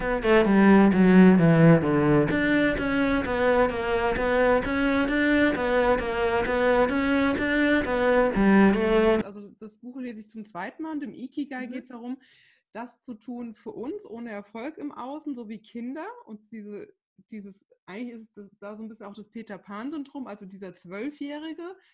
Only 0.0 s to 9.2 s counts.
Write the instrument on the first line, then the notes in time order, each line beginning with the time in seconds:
cello
0.00 B3
0.22 A3
0.45 G3
0.93 F#3
1.38 E3
1.81 D3
2.30 D4
2.78 C#4
3.25 B3
3.69 A#3
4.16 B3
4.64 C#4
5.08 D4
5.55 B3
5.98 A#3
6.46 B3
6.89 C#4
7.38 D4
7.84 B3
8.35 G3
8.74 A3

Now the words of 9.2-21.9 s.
Also das Buch lese ich zum zweiten Mal und im Ikigai mhm. geht es darum, das zu tun für uns ohne Erfolg im Außen, so wie Kinder und diese dieses, eigentlich ist das, da so ein bisschen auch das Peter Pan-Syndrom, also dieser Zwölfjährige.